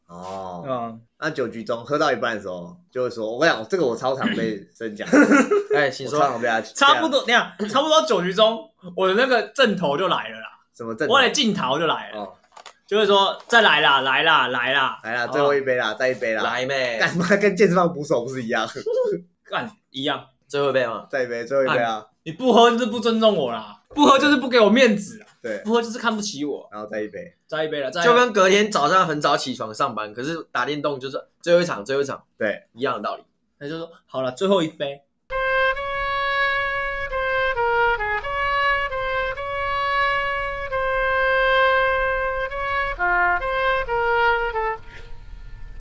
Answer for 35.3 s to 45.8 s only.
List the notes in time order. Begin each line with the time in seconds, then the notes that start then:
35.30 C5
35.74 C#5
37.10 C5
37.55 A#4
37.98 G#4
38.22 C#5
38.90 C5
39.35 C#5
40.70 C5
42.49 C#5
42.97 F4
43.40 C5
43.87 A#4
44.53 A4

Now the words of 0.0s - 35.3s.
哦，嗯，那酒局中喝到一半的时候，就会说，我跟你讲，这个我超常被 生讲，哎，请我说超常被他差不多那样，差不多酒局中，我的那个阵头就来了啦，什么正我的镜头就来了，哦，就会说再来啦，来啦，来啦，来啦，最后一杯啦，再一杯啦，来妹，干嘛跟健身房捕手不是一样？干一样。最后一杯吗？再一杯，最后一杯啊，你不喝就是不尊重我啦，不喝就是不给我面子啊，对，不喝就是看不起我。然后再一杯，再一杯了，再就跟隔天早上很早起床上班，可是打电动就是最后一场，最后一场。对，一样的道理，他就说好了，最后一杯，